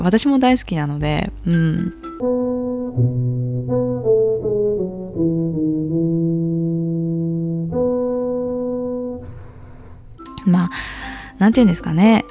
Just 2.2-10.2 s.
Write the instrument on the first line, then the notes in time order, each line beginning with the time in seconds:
tuba
2.20 B3
2.96 B2
3.68 B3
4.03 A3
4.42 G#3
4.76 F#3
5.15 E3
5.52 D#3
5.88 E3
7.72 B3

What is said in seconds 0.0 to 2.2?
私も大好きなのでうん。